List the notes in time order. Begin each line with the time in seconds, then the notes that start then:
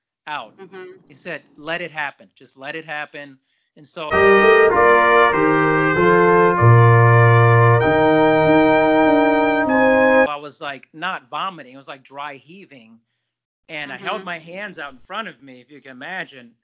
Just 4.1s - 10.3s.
4.10 G3 G4 A#4 D#5
4.41 A3
4.70 A#3 F4 D5
5.32 D#3 G4 C5
5.94 F3 F4 A4
6.57 A#2 A#4 D5
7.80 D#3 D#4 G5
8.44 D#4
9.05 D4
9.65 C4 C5 G#5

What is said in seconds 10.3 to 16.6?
I was like, not vomiting. It was like dry heaving and mm-hmm. I held my hands out in front of me, if you can imagine,